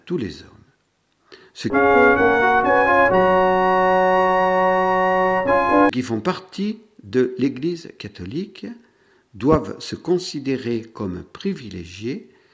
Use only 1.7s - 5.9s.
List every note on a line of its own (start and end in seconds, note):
1.70 2.41 C#4
1.70 1.93 C#4
1.70 2.16 G#4
1.70 2.16 F5
1.93 2.16 B3
2.16 2.63 A#3
2.16 2.63 A#4
2.16 2.63 F#5
2.41 2.86 F#4
2.63 3.10 C#4
2.63 2.87 B4
2.63 3.11 G#5
2.86 3.09 F4
2.86 5.69 C#5
3.09 5.45 F#3
3.09 5.44 F#4
3.09 5.46 A#5
5.45 5.68 C#4
5.45 5.89 F4
5.45 5.89 G#5
5.69 5.89 D4
5.69 5.89 B4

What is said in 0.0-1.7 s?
tous les hommes. Ceux